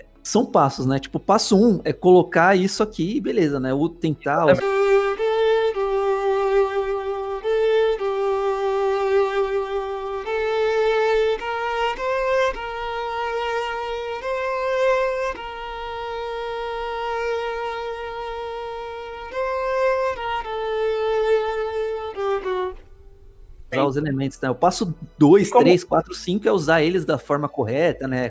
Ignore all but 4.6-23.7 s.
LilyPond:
\new Staff \with { instrumentName = "violin" } { \time 4/4 \tempo 4 = 106 g'4 a'4 g'2~ | g'4 a'4 g'2~ | g'2 a'2 | ais'4 c''4 ais'2~ |
ais'4 c''2 ais'4~ | ais'1~ | ais'2 c''4. ais'8 | a'2. g'8 fis'8 | }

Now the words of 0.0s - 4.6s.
são passos, né? Tipo, passo um é colocar isso aqui, beleza, né? O tentar Exatamente.